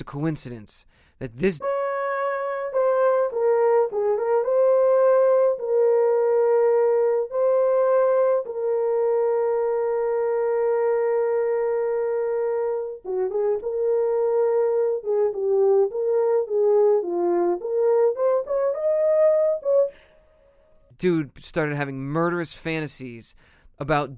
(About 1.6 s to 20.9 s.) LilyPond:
\new Staff \with { instrumentName = "horn" } { \time 4/4 \tempo 4 = 105 cis''2 c''4 ais'4 | gis'8 ais'8 c''2 ais'4~ | ais'2 c''2 | ais'1~ |
ais'1 | fis'8 gis'8 ais'2~ ais'8 gis'8 | g'4 ais'4 gis'4 f'4 | ais'4 c''8 cis''8 dis''4. cis''8 | }